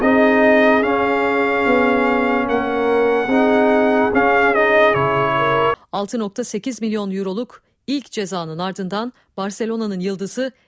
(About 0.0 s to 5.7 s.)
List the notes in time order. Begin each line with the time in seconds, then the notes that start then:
0.00 C4 D#4 G#4 D#5
0.82 C#4 F5
1.66 B3
2.47 A#3 A#4 F#5
3.27 C4 D#4 G#4
4.12 C#4 F5
4.54 D#4 D#5
4.93 C#3 E4 C#5
5.37 A#4